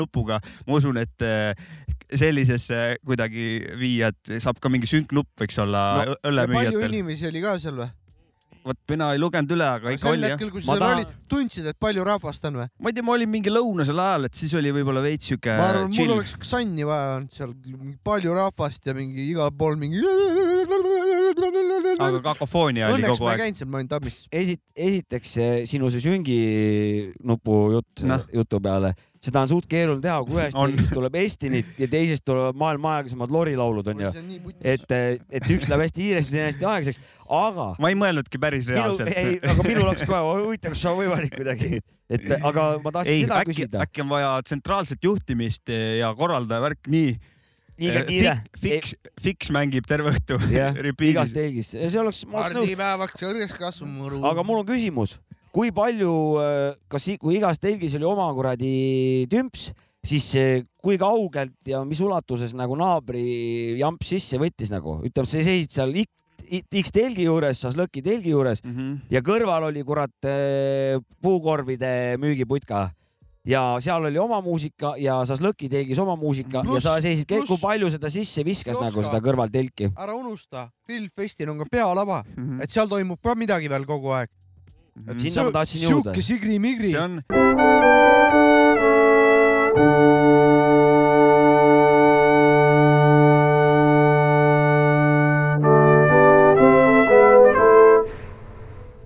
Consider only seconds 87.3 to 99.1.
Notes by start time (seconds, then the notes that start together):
87.30 C4 E4 G4 E5
87.55 D4 A4 F#5
87.80 B3 B4 G5
88.05 C#4
88.28 D4 A4 F#5
88.75 A3 C#4 E5
89.75 D3 D4 F#5
95.61 A3 F#4 D5
96.07 B3 D4 G4
96.55 C4 E5
96.84 A4
97.06 G#3 B3 B4
97.43 D5
97.54 A3 E4 A4 C5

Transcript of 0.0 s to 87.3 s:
nupuga, ma usun, et eh, sellisesse kuidagi viia, et saab ka mingi sünknupp võiks olla no, õllemüüjatel. palju inimesi oli ka seal või? Vot mina ei lugenud üle, aga ikka oli jah. sel hetkel, kui sa seal tahan... olid, tundsid, et palju rahvast on või? ma ei tea, ma olin mingi lõunasel ajal, et siis oli võib-olla veits siuke. ma arvan, mul oleks sanni vaja olnud seal, palju rahvast ja mingi igal pool mingi. aga kakofoonia oli õnneks kogu ma ei aeg. käinud seal, ma olin Tabmistis. esit-, esiteks see sinu see sünginupu jutt Noh. jutu peale, seda on suht keeruline teha, kui ühest telgist tuleb Estinit ja teisest tulevad maailma aeglasemad lorilaulud onju. et, et üks läheb hästi kiiresti, teine hästi aeglaseks, aga ma ei mõelnudki päris minu, ei, reaalselt. aga minul oleks kohe huvitav, kas see on võimalik kuidagi, et aga ma tahtsin ei, seda äkki, küsida. äkki on vaja tsentraalset juhtimist ja korraldaja värk, nii. liiga kiire. Fiks, Fiks mängib terve õhtu jah, igas telgis, see oleks, ma oleks nõus. ardipäevaks kõrgeks kasvumuru. aga mul on küsimus, kui palju, kas, kui igas telgis oli oma kuradi tümps, siis kui kaugelt ja mis ulatuses nagu naabri jamp sisse võttis nagu, ütleme, sa seisid seal X, X telgi juures, Šašlõki telgi juures Mhm. ja kõrval oli kurat eh, puukorvide müügiputka ja seal oli oma muusika ja Šašlõki telgis oma muusika Pluss- ja sa seisid, kui palju seda sisse viskas Joska. nagu seda kõrvaltelki. ära unusta, grillfestil on ka pealava, Mhm. et seal toimub ka midagi veel kogu aeg. Sihuke sigri-migri see, on,